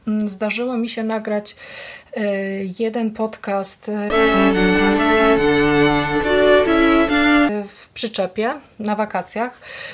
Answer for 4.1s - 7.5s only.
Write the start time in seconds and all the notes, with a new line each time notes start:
4.10 A3 C#4 A4 E5
4.32 G3
4.53 F#3 D4 F#5
4.78 G3
4.97 A3 E5
5.17 C#4
5.36 D3 D4 F#5
6.22 D4 F#4 D5
6.65 C#4 E4 E5
7.08 D4 F5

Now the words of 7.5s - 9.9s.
w przyczepie na wakacjach,